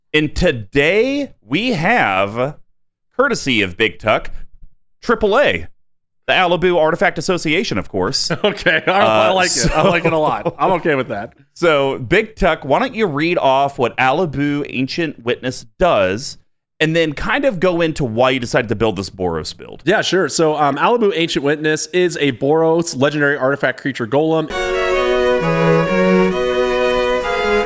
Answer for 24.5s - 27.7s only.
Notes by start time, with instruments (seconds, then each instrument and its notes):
24.50 cello A#3, viola F#4, violin C#5 F#5
24.74 violin E5
24.93 cello B3, violin D#5
25.19 violin B4
25.40 cello E3, viola G#4, violin C#5
25.85 cello F#3, viola F#4, violin A#4
26.31 cello B3, violin B4 D#5
27.21 cello A#3, viola G#4, violin F5
27.43 cello G#3